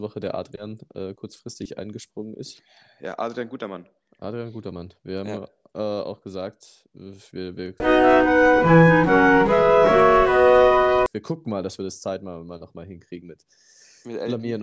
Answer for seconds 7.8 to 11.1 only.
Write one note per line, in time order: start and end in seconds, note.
7.80 8.63 B3
7.80 8.62 D#4
7.80 8.23 F#4
7.80 8.02 D#5
8.02 8.23 E5
8.23 9.06 B4
8.23 8.65 F#5
8.64 9.05 E3
8.64 8.85 E4
8.64 9.05 G#5
8.86 9.05 D#4
9.05 9.43 F#3
9.05 9.44 C#4
9.05 9.47 A#4
9.05 9.46 F#5
9.43 9.84 G#3
9.43 9.85 G#4
9.43 9.85 B4
9.43 10.28 E5
9.85 10.25 A#3
9.85 11.06 F#4
9.85 10.26 C#5
10.25 11.06 B3
10.25 11.06 B4
10.25 11.06 D#5